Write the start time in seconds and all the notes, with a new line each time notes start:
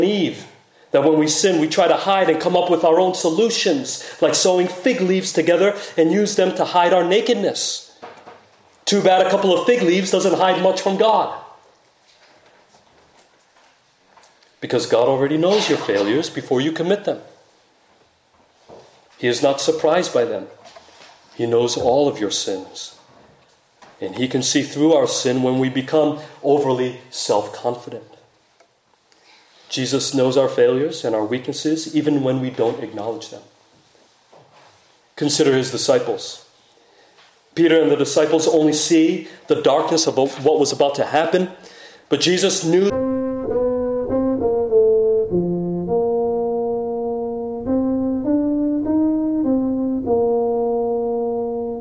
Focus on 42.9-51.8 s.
42.90 C4
43.49 B3
44.09 C4
44.40 A#3
44.68 A3
45.30 F3
45.87 A#3
47.66 C4
48.24 D4
48.85 D#4
49.43 C4
50.06 A#3